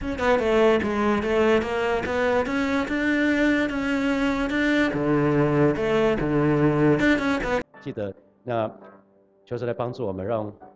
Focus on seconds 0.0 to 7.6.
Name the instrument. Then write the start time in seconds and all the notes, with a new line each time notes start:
cello
0.01 C#4
0.18 B3
0.39 A3
0.82 G#3
1.23 A3
1.62 A#3
2.05 B3
2.46 C#4
2.88 D4
3.69 C#4
4.50 D4
4.93 D3
5.76 A3
6.20 D3
6.99 D4
7.18 C#4
7.43 B3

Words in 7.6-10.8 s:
记得那求神来帮助我们，让